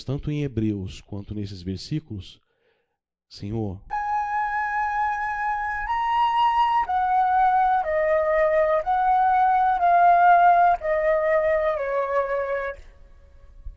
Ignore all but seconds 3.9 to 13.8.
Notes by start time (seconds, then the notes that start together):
3.90 G#5
5.86 A#5
6.86 F#5
7.83 D#5
8.83 F#5
9.78 F5
10.80 D#5
11.77 C#5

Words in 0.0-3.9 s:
tanto em Hebreus quanto nesses versículos, Senhor,